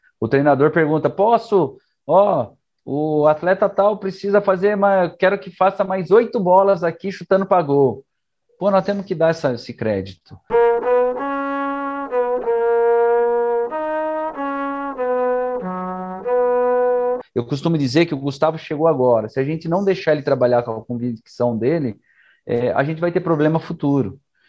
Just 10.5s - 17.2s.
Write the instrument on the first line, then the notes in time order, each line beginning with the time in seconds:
trombone
10.50 A#3
10.83 B3
11.18 C#4
12.10 B3
12.42 A#3
13.69 D#4
14.34 C#4
14.96 B3
15.60 F#3
16.23 B3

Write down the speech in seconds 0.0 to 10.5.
O treinador pergunta, posso, ó, o atleta tal precisa fazer, mas quero que faça mais oito bolas aqui chutando para gol. Pô, nós temos que dar essa, esse crédito.